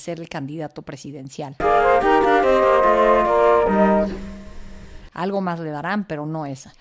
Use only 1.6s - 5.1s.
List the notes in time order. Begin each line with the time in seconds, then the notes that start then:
1.60 A#3 G#4 D5 F5
1.82 C5
2.00 D#4 G4 A#4 G5
2.23 D4 F5
2.41 C4 C5 D#5
2.62 A#3
2.82 A3 F4
3.25 A#3 A#4 D5
3.66 G3 D#4 D#5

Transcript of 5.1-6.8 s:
Algo más le darán, pero no esa.